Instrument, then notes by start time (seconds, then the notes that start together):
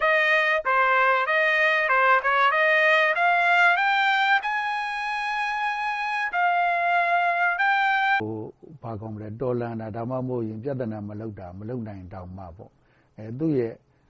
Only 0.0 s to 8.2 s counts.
trumpet
0.00 D#5
0.65 C5
1.26 D#5
1.89 C5
2.22 C#5
2.51 D#5
3.15 F5
3.76 G5
4.42 G#5
6.32 F5
7.58 G5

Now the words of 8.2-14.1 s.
တော်လှန်တာ၊ဒါမှမဟုတ်ပြဿနာမလုပ်တာမလုပ်နိုင်ရင်တောင်မှသူ့ရဲ့